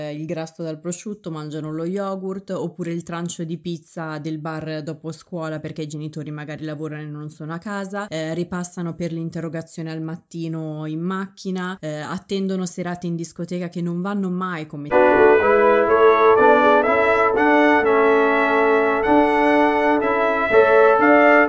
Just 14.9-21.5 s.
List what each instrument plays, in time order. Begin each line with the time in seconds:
14.90 tuba B3, trombone D4, horn F#4, trumpet B4
15.17 tuba A3
15.38 tuba G#3, trombone E4, horn B4
15.87 tuba A3, horn A4, trumpet C#5
16.35 tuba B3, trombone D4, trumpet D5
16.61 horn G#4
16.82 tuba C#4, trombone E4, horn A4, trumpet E5
17.35 tuba D4, trombone D4, trumpet F#5
17.80 tuba A3, trombone C#4, trumpet E5
19.02 trombone D4, tuba D4, trumpet F#5
20.00 tuba C#4, trombone E4, trumpet E5
20.50 tuba A3, trombone A4, horn C#5
20.98 tuba D4, horn D5, trumpet F5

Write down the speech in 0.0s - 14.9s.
il grasso dal prosciutto, mangiano lo yogurt oppure il trancio di pizza del bar dopo scuola perché i genitori magari lavorano e non sono a casa, eh, ripassano per l'interrogazione al mattino in macchina, eh, attendono serate in discoteca che non vanno vanno mai come